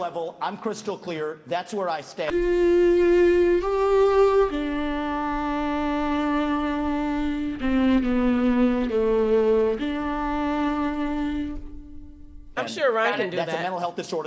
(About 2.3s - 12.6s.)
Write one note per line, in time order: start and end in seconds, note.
2.30 3.61 F4
3.61 4.49 G4
4.50 7.59 D4
7.60 8.03 C4
8.03 8.90 B3
8.90 9.78 A3
9.79 11.56 D4